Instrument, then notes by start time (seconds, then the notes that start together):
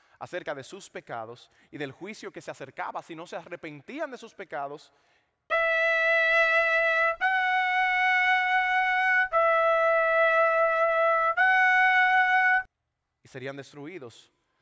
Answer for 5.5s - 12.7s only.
trumpet
5.50 E5
7.20 F#5
9.31 E5
11.36 F#5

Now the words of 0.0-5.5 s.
acerca de sus pecados y del juicio que se acercaba si no se arrepentían de sus pecados